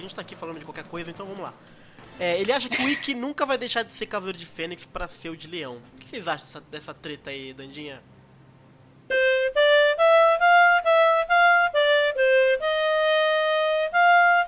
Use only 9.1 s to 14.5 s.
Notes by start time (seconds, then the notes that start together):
9.10 C5
9.55 D5
9.97 E5
10.39 F5
10.83 E5
11.28 F5
11.73 D5
12.15 C5
12.60 D#5
13.92 F5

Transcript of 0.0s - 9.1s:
A gente tá aqui falando de qualquer coisa, então vamos lá. É, ele acha que o Ikki nunca vai deixar de ser Cavaleiro de Fênix pra ser o de Leão. O que vocês acham dessa, dessa treta aí, Dandinha?